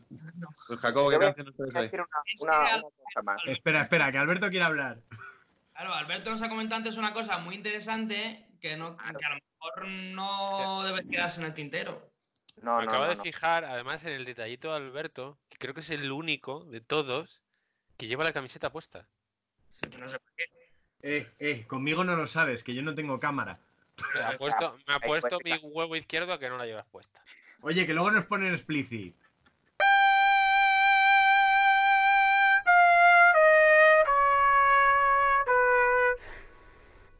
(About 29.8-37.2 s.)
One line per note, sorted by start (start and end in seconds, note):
29.80 32.62 G5
32.66 33.34 F5
33.34 34.04 D#5
34.06 35.46 C#5
35.46 36.17 B4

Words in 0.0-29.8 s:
Pues Jacobo, ¿qué canción nos traes una, cosa más. Espera, espera, que Alberto quiere hablar. Claro, Alberto nos ha comentado antes una cosa muy interesante que, no, que a lo mejor no debe quedarse en el tintero. No, Me no, acabo no, de no. fijar, además, en el detallito de Alberto, que creo que es el único de todos que lleva la camiseta puesta. No sé por qué. Eh, eh, conmigo no lo sabes, que yo no tengo cámara. Me ha puesto, me ha ahí puesto puede mi huevo izquierdo a que no la llevas puesta. Oye, que luego nos ponen explicit.